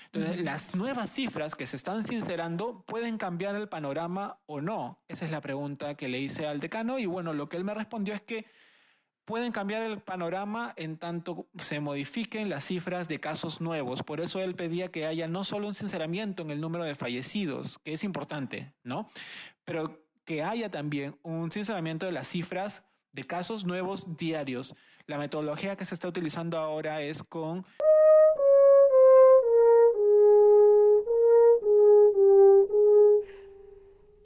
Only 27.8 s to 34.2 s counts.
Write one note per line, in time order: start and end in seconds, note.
27.80 28.35 D#5
28.36 28.89 C#5
28.89 29.42 C5
29.42 29.93 A#4
29.93 31.02 G#4
31.06 31.60 A#4
31.62 32.13 G#4
32.13 32.67 G4
32.69 33.23 G#4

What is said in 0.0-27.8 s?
Entonces, las nuevas cifras que se están sincerando pueden cambiar el panorama o no. Esa es la pregunta que le hice al decano y bueno, lo que él me respondió es que pueden cambiar el panorama en tanto se modifiquen las cifras de casos nuevos. Por eso él pedía que haya no solo un sinceramiento en el número de fallecidos, que es importante, ¿no? Pero que haya también un sinceramiento de las cifras de casos nuevos diarios. La metodología que se está utilizando ahora es con